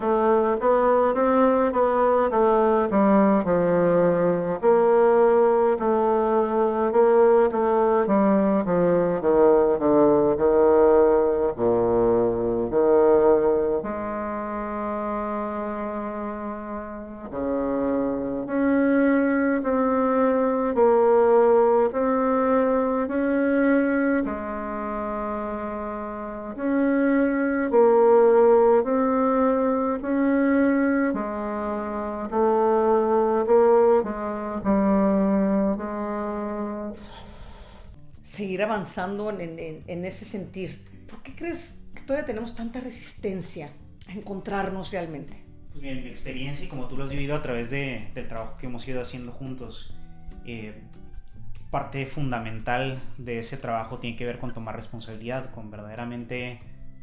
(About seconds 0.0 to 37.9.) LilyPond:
\new Staff \with { instrumentName = "bassoon" } { \time 4/4 \tempo 4 = 52 a8 b8 c'8 b8 a8 g8 f4 | ais4 a4 ais8 a8 g8 f8 | dis8 d8 dis4 ais,4 dis4 | gis2. cis4 |
cis'4 c'4 ais4 c'4 | cis'4 gis2 cis'4 | ais4 c'4 cis'4 gis4 | a4 ais8 gis8 g4 gis4 | }